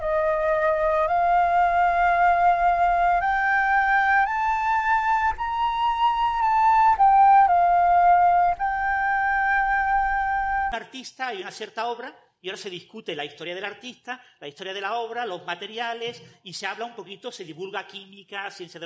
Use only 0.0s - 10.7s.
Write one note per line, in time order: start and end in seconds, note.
0.00 1.07 D#5
1.07 3.20 F5
3.20 4.25 G5
4.25 5.32 A5
5.37 6.42 A#5
6.42 6.95 A5
6.97 7.47 G5
7.47 8.54 F5
8.58 10.72 G5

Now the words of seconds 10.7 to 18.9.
artista y una cierta obra y ahora se discute la historia del artista, la historia de la obra, los materiales y se habla un poquito, se divulga química, ciencia de